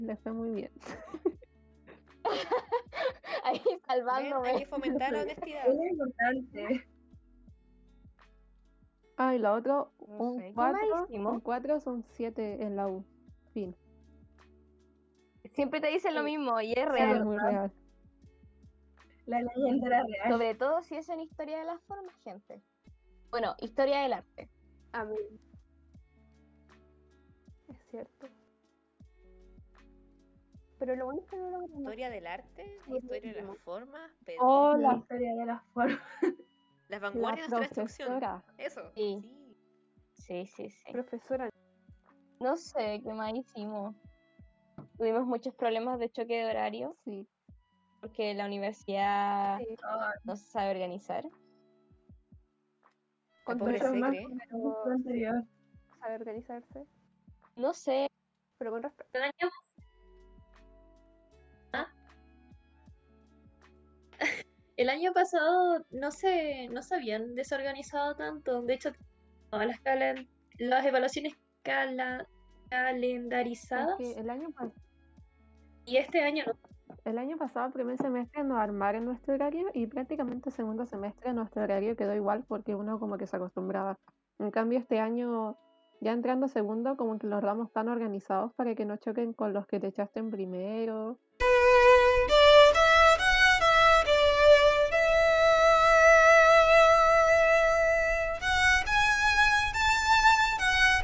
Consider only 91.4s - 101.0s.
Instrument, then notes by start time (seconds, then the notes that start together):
violin
91.40 B4
92.28 D5
92.74 E5
93.19 F#5
93.60 E5
94.05 D5
94.91 E5
98.40 F#5
98.86 G#5
99.73 A5
100.58 F#5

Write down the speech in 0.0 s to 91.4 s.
bien, le fue muy bien. Ahí salvándome. hay que fomentar la honestidad. Es importante. Ah, y la otra, No un sé, ¿qué más 4, hicimos? un 4 son 7 en la U. Fin. Siempre te dicen lo mismo y es Sí, es real. La leyenda era real. Sobre todo si es en historia de las formas, gente. Bueno, historia del arte. A mí. Es cierto. Pero lo bueno es que no lo. Historia del arte, historia de las formas, pero Oh, la, historia de las formas. Las la vanguardias de nuestra instrucción. profesora. Eso. Sí. sí. Sí, sí, sí. Profesora, No sé qué más hicimos. Tuvimos muchos problemas de choque de horario Sí. porque la universidad sí, no se sabe organizar. mucho más que anterior. sabe organizarse. No sé, Pero con respeto. El El año pasado no se, no se habían desorganizado tanto. De hecho, todas las, calen- las evaluaciones cala- calendarizadas. Es que el año, Y este año no. el año pasado, primer semestre, nos armaron nuestro horario y prácticamente segundo semestre nuestro horario quedó igual porque uno como que se acostumbraba. En cambio, este año, ya entrando segundo, como que los ramos están organizados para que no choquen con los que te echaste en primero